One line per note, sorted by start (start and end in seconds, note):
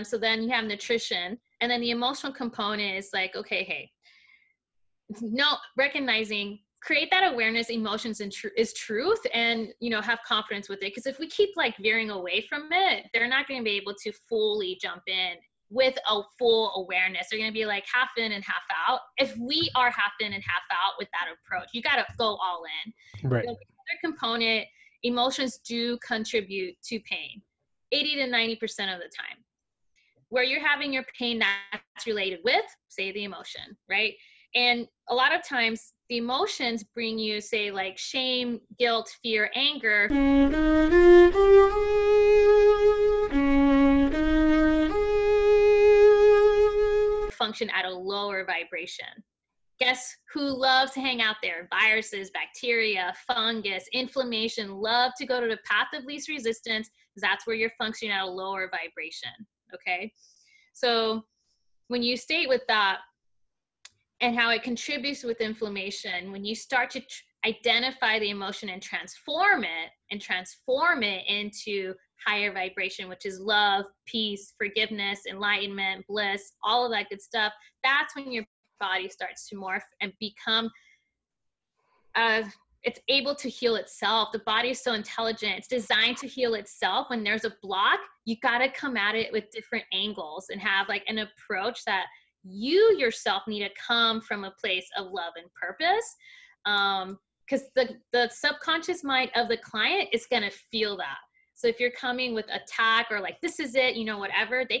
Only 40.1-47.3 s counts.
40.10 40.50 C#4
40.51 40.90 D#4
40.90 41.30 F4
41.33 41.70 G4
41.70 43.30 G#4
43.31 44.11 C#4
44.12 44.89 D#4
44.89 47.29 G#4